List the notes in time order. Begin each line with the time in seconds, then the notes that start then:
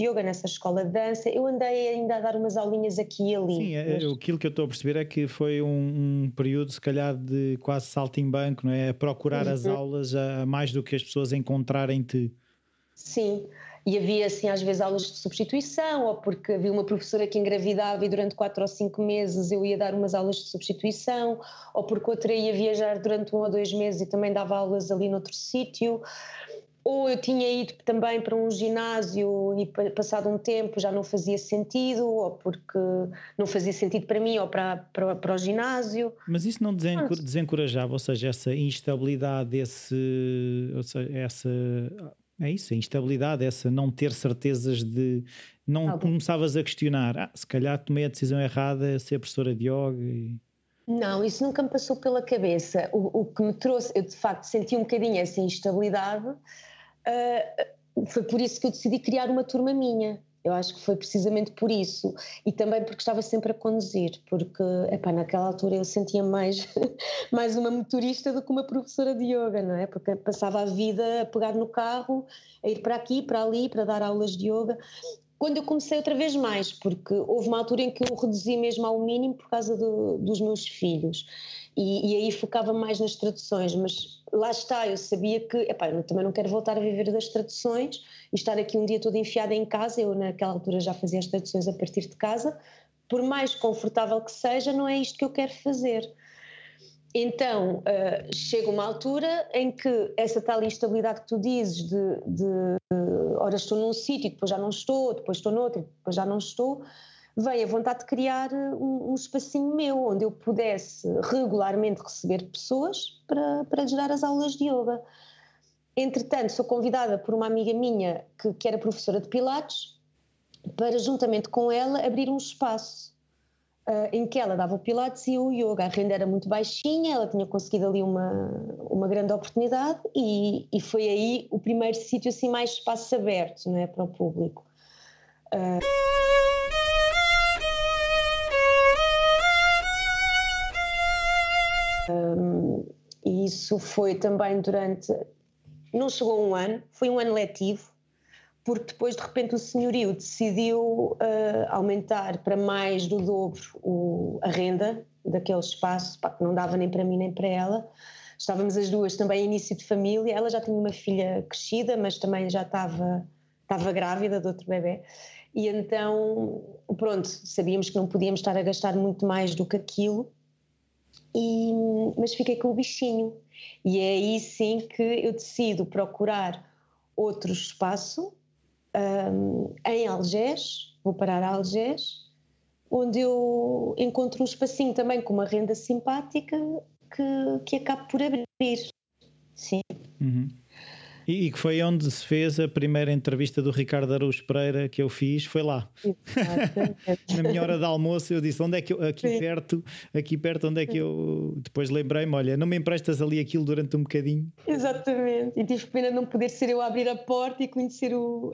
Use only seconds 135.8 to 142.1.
135.81 C#5
136.70 D#5
137.12 F5
137.60 D#5
138.50 C#5
138.95 D#5
139.40 F5
139.82 F#5
140.74 F5